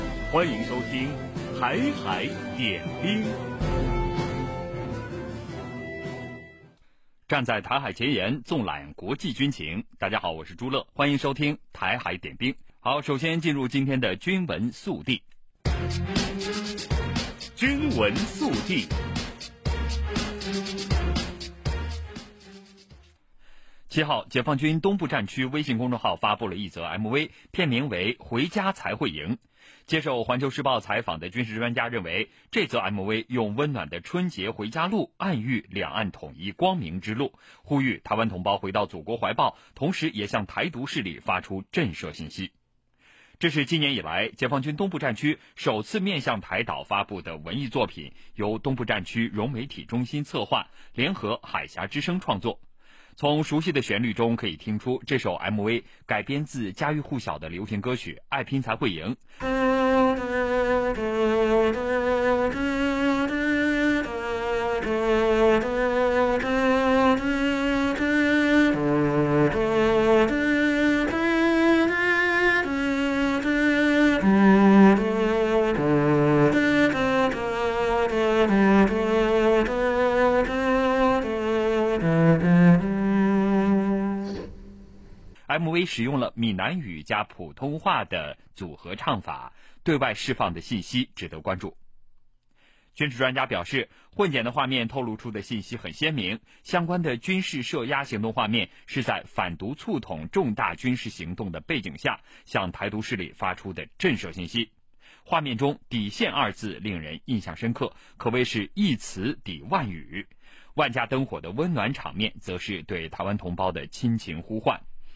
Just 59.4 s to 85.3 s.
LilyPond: \new Staff \with { instrumentName = "cello" } { \time 4/4 \tempo 4 = 77 c'4 b4 a4 b4 | cis'4 d'4 ais4 a4 | b4 c'4 cis'4 d'4 | d4 a4 d'4 e'4 |
f'4 cis'4 d'4 g4 | a4 d4 d'8 c'8 ais4 | a8 g8 a4 b4 c'4 | a4 e8 f8 g2 | }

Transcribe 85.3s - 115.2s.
MV 使用了闽南语加普通话的组合唱法，对外释放的信息值得关注。军事专家表示，混剪的画面透露出的信息很鲜明，相关的军事设压行动画面是在反独促统重大军事行动的背景下，向台独势力发出的震慑信息。画面中“底线”二字令人印象深刻，可谓是一词抵万语。万家灯火的温暖场面，则是对台湾同胞的亲情呼唤，